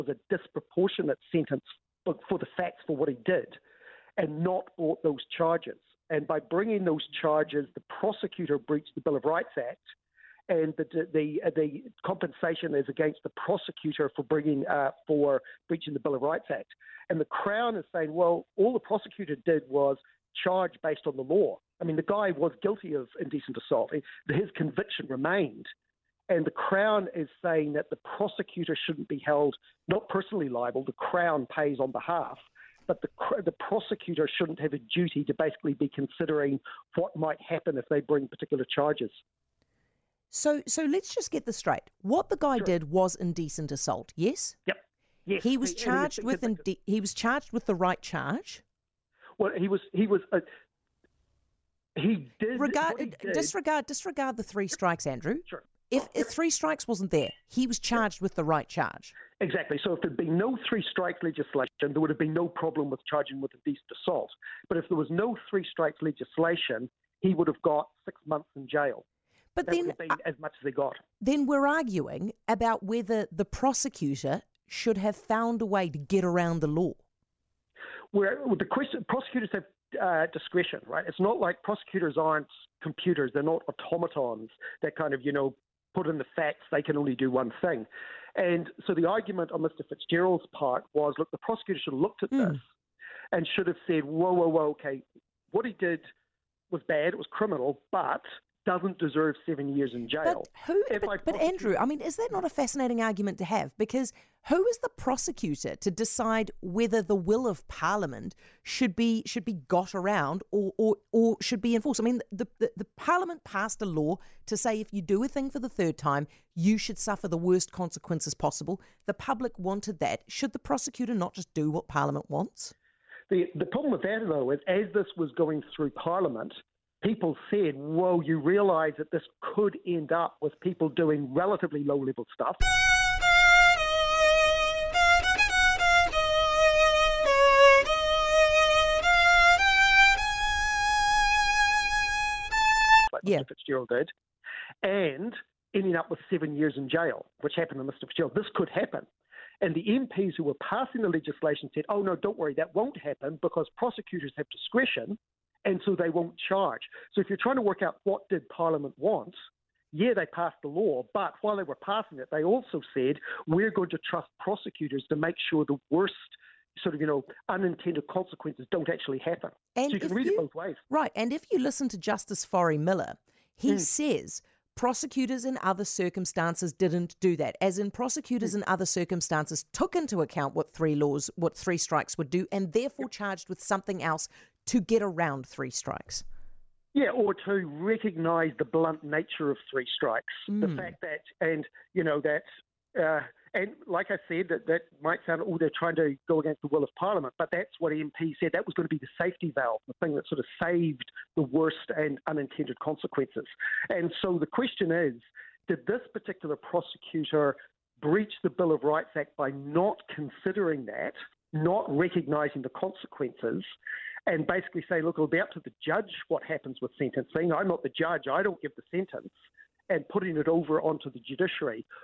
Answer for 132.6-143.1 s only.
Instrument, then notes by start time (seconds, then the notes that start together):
violin
132.61 F#5
133.21 F5
133.76 D#5
134.93 F5
135.22 F#5
135.37 G#5
135.49 F#5
135.78 F5
136.12 D#5
137.25 C#5
137.85 D#5
139.02 F5
139.58 G5
140.17 G#5
142.50 A5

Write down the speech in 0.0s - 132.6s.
was a disproportionate sentence for the facts for what he did, and not brought those charges. And by bringing those charges, the prosecutor breached the Bill of Rights Act and the the the compensation is against the prosecutor for bringing uh, for breaching the Bill of Rights Act. And the Crown is saying, well, all the prosecutor did was charge based on the law. I mean, the guy was guilty of indecent assault. His conviction remained. And the Crown is saying that the prosecutor shouldn't be held not personally liable. The Crown pays on behalf, but the the prosecutor shouldn't have a duty to basically be considering what might happen if they bring particular charges. So, so let's just get this straight. What the guy sure. did was indecent assault. Yes. Yep. Yes. He was charged he with inde- he was charged with the right charge. Well, he was he was uh, he did regard he did. disregard disregard the three strikes, Andrew. Sure. If, if three strikes wasn't there, he was charged with the right charge. Exactly. So if there'd been no three strikes legislation, there would have been no problem with charging with indecent assault. But if there was no three strikes legislation, he would have got six months in jail. But that then, been as much as they got. Then we're arguing about whether the prosecutor should have found a way to get around the law. Where the question, prosecutors have uh, discretion, right? It's not like prosecutors aren't computers; they're not automatons that kind of, you know, put in the facts. They can only do one thing. And so the argument on Mr. Fitzgerald's part was, look, the prosecutor should have looked at mm. this and should have said, whoa, whoa, whoa, okay, what he did was bad, it was criminal, but doesn't deserve seven years in jail. But, who, but, but, Andrew, I mean, is that not a fascinating argument to have? Because who is the prosecutor to decide whether the will of Parliament should be should be got around or or, or should be enforced? I mean, the, the, the Parliament passed a law to say if you do a thing for the third time, you should suffer the worst consequences possible. The public wanted that. Should the prosecutor not just do what Parliament wants? The the problem with that though is as this was going through Parliament people said, whoa, you realize that this could end up with people doing relatively low level stuff,